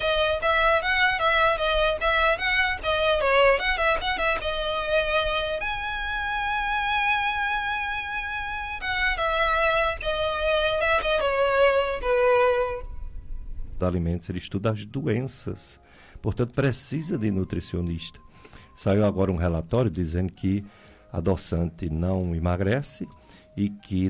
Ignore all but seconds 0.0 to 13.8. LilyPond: \new Staff \with { instrumentName = "violin" } { \time 4/4 \tempo 4 = 150 dis''4 e''4 fis''4 e''4 | dis''4 e''4 fis''4 dis''4 | cis''4 fis''8 e''8 fis''8 e''8 dis''4~ | dis''2 gis''2~ |
gis''1~ | gis''2 fis''4 e''4~ | e''4 dis''2 e''8 dis''8 | cis''2 b'2 | }